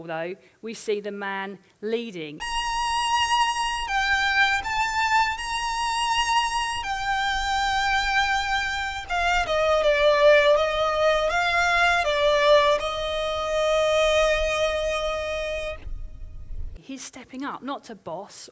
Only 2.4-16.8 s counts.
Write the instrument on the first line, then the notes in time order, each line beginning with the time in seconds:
violin
2.40 A#5
3.87 G5
4.63 A5
5.37 A#5
6.83 G5
9.09 F5
9.46 D#5
9.82 D5
10.56 D#5
11.30 F5
12.04 D5
12.79 D#5